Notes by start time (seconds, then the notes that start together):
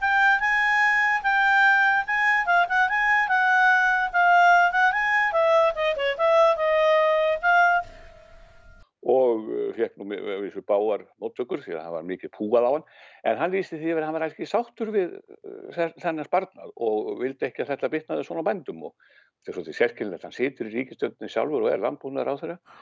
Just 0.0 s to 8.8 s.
0.00 G5
0.39 G#5
1.22 G5
2.06 G#5
2.45 F5
2.68 F#5
2.88 G#5
3.28 F#5
4.12 F5
4.71 F#5
4.92 G#5
5.32 E5
5.75 D#5
5.96 C#5
6.17 E5
6.56 D#5
7.41 F5